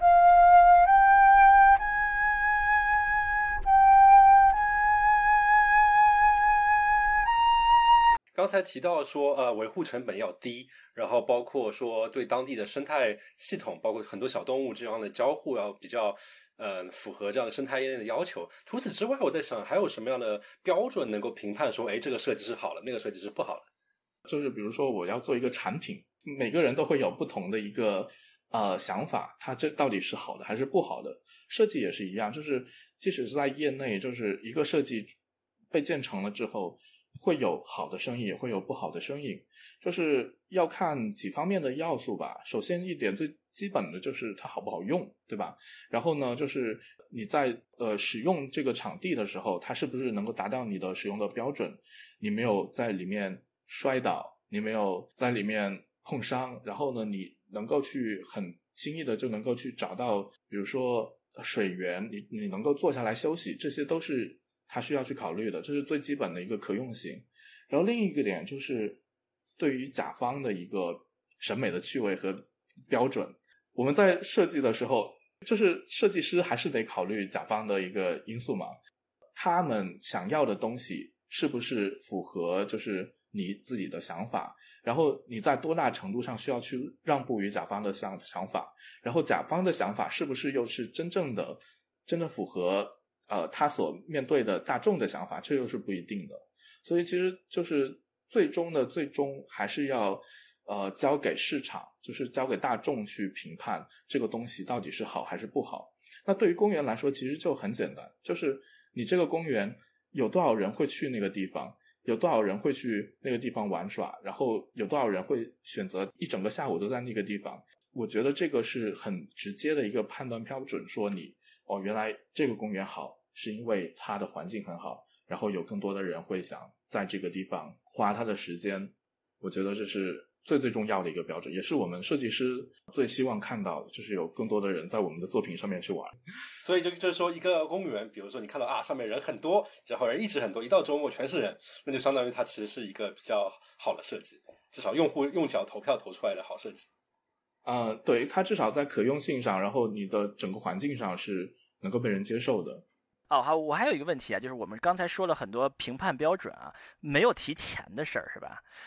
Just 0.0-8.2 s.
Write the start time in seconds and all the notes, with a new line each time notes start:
0.00 F5
0.86 G5
1.78 G#5
3.64 G5
4.52 G#5
7.25 A#5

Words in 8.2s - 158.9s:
刚才提到说，呃，维护成本要低，然后包括说对当地的生态系统，包括很多小动物这样的交互要比较，呃，符合这样的生态链的要求。除此之外，我在想还有什么样的标准能够评判说，哎，这个设计是好了，那个设计是不好了？就是比如说，我要做一个产品，每个人都会有不同的一个呃想法，它这到底是好的还是不好的？设计也是一样，就是即使是在业内，就是一个设计被建成了之后，会有好的生意，也会有不好的生意，就是要看几方面的要素吧。首先一点最基本的就是它好不好用，对吧？然后呢，就是你在呃使用这个场地的时候，它是不是能够达到你的使用的标准？你没有在里面摔倒，你没有在里面碰伤，然后呢，你能够去很轻易的就能够去找到，比如说。水源，你你能够坐下来休息，这些都是他需要去考虑的，这是最基本的一个可用性。然后另一个点就是对于甲方的一个审美的趣味和标准，我们在设计的时候，就是设计师还是得考虑甲方的一个因素嘛，他们想要的东西是不是符合就是你自己的想法。然后你在多大程度上需要去让步于甲方的想想法？然后甲方的想法是不是又是真正的、真的符合呃他所面对的大众的想法？这又是不一定的。所以其实就是最终的最终还是要呃交给市场，就是交给大众去评判这个东西到底是好还是不好。那对于公园来说，其实就很简单，就是你这个公园有多少人会去那个地方。有多少人会去那个地方玩耍？然后有多少人会选择一整个下午都在那个地方？我觉得这个是很直接的一个判断标准。说你哦，原来这个公园好，是因为它的环境很好，然后有更多的人会想在这个地方花他的时间。我觉得这是。最最重要的一个标准，也是我们设计师最希望看到，就是有更多的人在我们的作品上面去玩。所以就就是说，一个公园，比如说你看到啊，上面人很多，然后人一直很多，一到周末全是人，那就相当于它其实是一个比较好的设计，至少用户用脚投票投出来的好设计。啊，对，它至少在可用性上，然后你的整个环境上是能够被人接受的。哦，好，我还有一个问题啊，就是我们刚才说了很多评判标准啊，没有提钱的事儿，是吧？